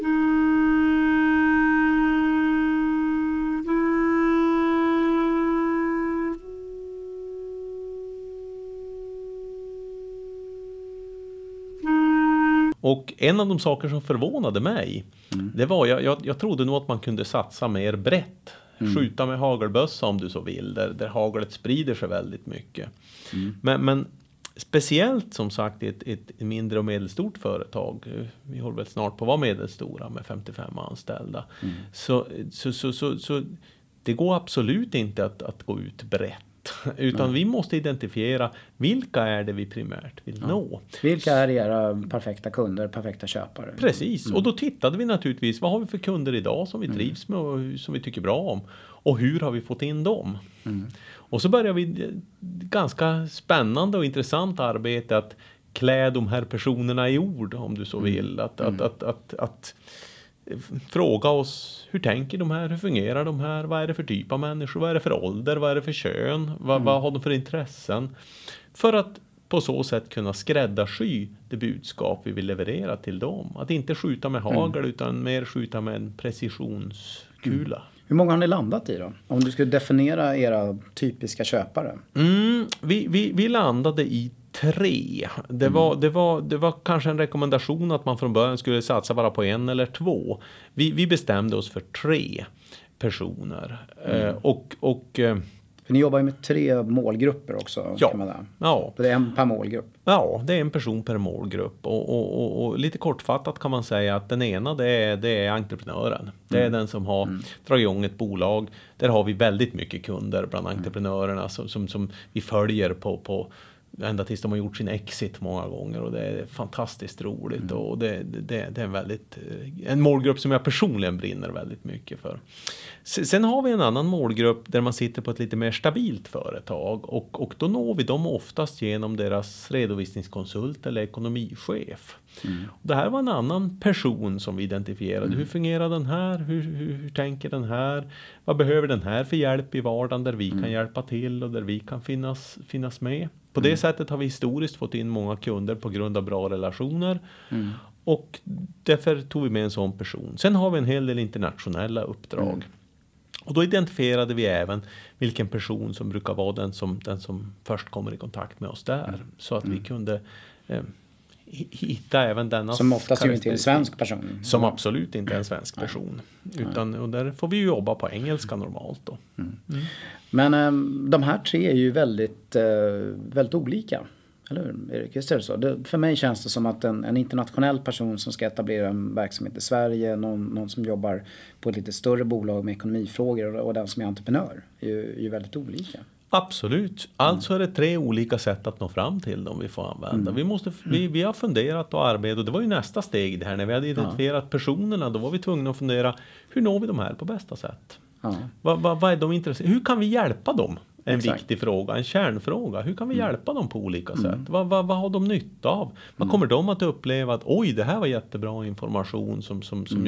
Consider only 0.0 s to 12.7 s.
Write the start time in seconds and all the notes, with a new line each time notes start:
0.00 D#4
3.64 E4
6.35 F#4
11.82 D#4